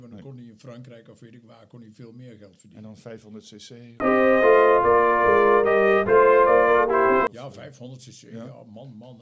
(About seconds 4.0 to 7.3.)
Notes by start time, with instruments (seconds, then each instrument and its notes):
4.00 tuba C4, trombone G4, horn C5, trumpet D#5
4.42 tuba A3, trombone F4
4.83 tuba A#3, horn A#4, trumpet D5
5.25 tuba G#3
5.64 tuba G3, trombone G4, trumpet D#5
6.06 tuba A3, trombone F4, horn C5, trumpet C5
6.46 tuba A#3, trumpet D5
6.67 horn A#4
6.78 horn A4
6.86 trombone E4, horn G4, trumpet C5
7.08 tuba C4
7.20 tuba A#3